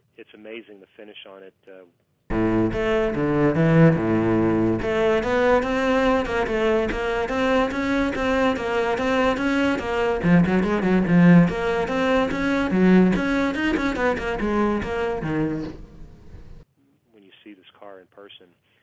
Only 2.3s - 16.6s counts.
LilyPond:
\new Staff \with { instrumentName = "cello" } { \time 4/4 \tempo 4 = 144 a,4 a4 d4 e4 | a,2 a4 b4 | c'4. ais8 a4 ais4 | c'4 cis'4 c'4 ais4 |
c'4 cis'4 ais4 f8 fis8 | gis8 fis8 f4 ais4 c'4 | cis'4 fis4 cis'4 dis'8 cis'8 | b8 ais8 gis4 ais4 dis4 | }